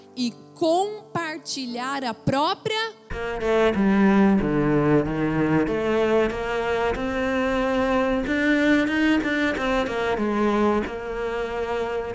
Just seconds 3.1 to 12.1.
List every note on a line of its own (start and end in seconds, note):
3.11 3.41 A#3
3.41 3.73 A3
3.75 4.39 G3
4.41 5.05 D3
5.05 5.67 D#3
5.67 6.30 A3
6.30 6.94 A#3
6.95 8.24 C4
8.26 8.87 D4
8.87 9.19 D#4
9.23 9.55 D4
9.57 9.87 C4
9.87 10.17 A#3
10.17 10.82 G#3
10.86 12.14 A#3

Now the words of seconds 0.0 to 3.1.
e compartilhar a própria